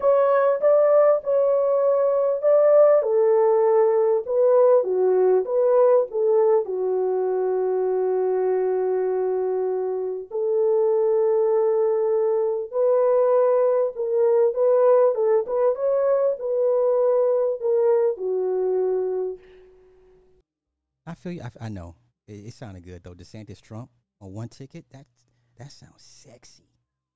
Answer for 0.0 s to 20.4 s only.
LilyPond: \new Staff \with { instrumentName = "horn" } { \time 4/4 \tempo 4 = 99 cis''4 d''4 cis''2 | d''4 a'2 b'4 | fis'4 b'4 a'4 fis'4~ | fis'1~ |
fis'4 a'2.~ | a'4 b'2 ais'4 | b'4 a'8 b'8 cis''4 b'4~ | b'4 ais'4 fis'2 | }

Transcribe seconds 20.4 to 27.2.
I feel you. I, I know it, it sounded good though. DeSantis Trump on one ticket. That that sounds sexy.